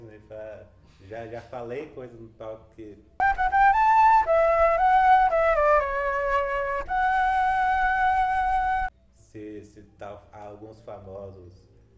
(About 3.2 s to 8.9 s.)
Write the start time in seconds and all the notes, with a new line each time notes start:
3.20 G5
3.36 F#5
3.51 G5
3.72 A5
4.26 E5
4.77 F#5
5.29 E5
5.55 D5
5.80 C#5
6.87 F#5